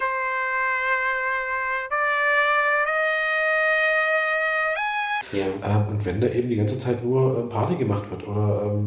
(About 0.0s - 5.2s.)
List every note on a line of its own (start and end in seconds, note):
0.00 1.90 C5
1.90 2.85 D5
2.85 4.76 D#5
4.76 5.21 G#5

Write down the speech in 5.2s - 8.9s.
Ja. Ähm, und wenn da eben die ganze Zeit nur ähm, Party gemacht wird oder